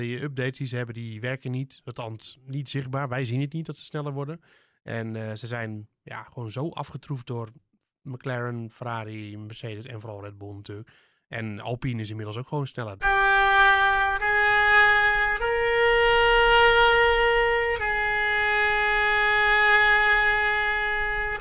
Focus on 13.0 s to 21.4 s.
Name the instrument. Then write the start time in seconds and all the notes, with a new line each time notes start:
oboe
13.02 G4
14.19 G#4
15.39 A#4
17.79 G#4